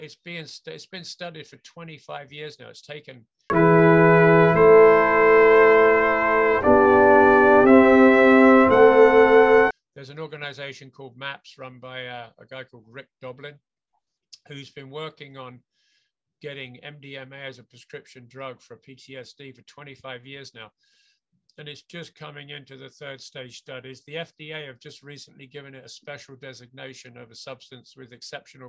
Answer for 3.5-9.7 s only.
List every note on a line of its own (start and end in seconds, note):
3.50 4.53 E3
3.50 6.62 E4
3.50 4.53 G#4
3.50 4.55 B4
4.53 6.60 A3
4.53 6.61 A4
4.53 6.62 C5
6.61 7.63 B3
6.61 7.66 D4
6.61 8.68 G4
6.61 7.66 D5
7.63 8.66 C4
7.63 9.71 C4
7.63 8.69 E5
8.68 9.71 A3
8.68 9.71 A4
8.68 9.71 F#5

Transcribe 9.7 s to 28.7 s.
There's an organization called MAPS run by a, a guy called Rick Doblin, who's been working on getting MDMA as a prescription drug for PTSD for 25 years now and it's just coming into the third stage studies. The FDA have just recently given it a special designation of a substance with exceptional